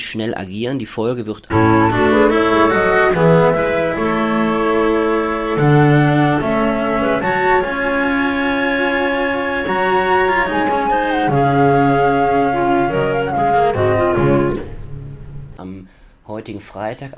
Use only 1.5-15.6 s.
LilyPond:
<<
  \new Staff \with { instrumentName = "flute" } { \time 4/4 \tempo 4 = 147 a'4. b'8 cis''4 dis''4 | e''2 cis''2~ | cis''2 fis''2 | e''2 a''4 gis''4~ |
gis''1 | ais''2 gis''4. fis''8 | f''1 | dis''8 f''16 fis''16 f''4 dis''4 cis''4 | }
  \new Staff \with { instrumentName = "clarinet" } { \time 4/4 e'4 fis'8 gis'8 a'2 | gis'4 b'4 a'2~ | a'1~ | a'4. b'8 cis''2~ |
cis''1~ | cis''2. c''4 | gis'2. f'4 | ais'4 gis'4 fis'8 f'4. | }
  \new Staff \with { instrumentName = "cello" } { \time 4/4 cis'4 d'4 e'4 fis'4 | b4 e'2.~ | e'2 d'2 | cis'2 fis'4 f'4~ |
f'1 | fis'4. f'8 dis'8 cis'8 dis'4 | cis'1~ | cis'4. ais8 c'4 gis4 | }
  \new Staff \with { instrumentName = "double bass" } { \time 4/4 a,4 a4. gis8 fis4 | e4 gis4 a2~ | a2 d2 | a4. gis8 fis4 cis'4~ |
cis'1 | fis2 gis2 | cis1 | fis4 gis4 gis,4 cis4 | }
>>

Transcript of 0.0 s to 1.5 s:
schnell agieren. Die Folge wird